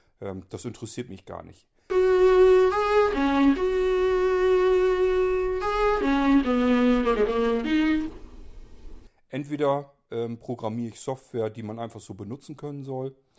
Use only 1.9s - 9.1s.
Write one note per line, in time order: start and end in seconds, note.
1.90 2.71 F#4
2.71 3.12 G#4
3.13 3.55 C#4
3.56 5.61 F#4
5.61 6.01 G#4
6.01 6.42 C#4
6.44 7.04 B3
7.04 7.15 A#3
7.15 7.26 G#3
7.26 7.64 A#3
7.64 8.05 D#4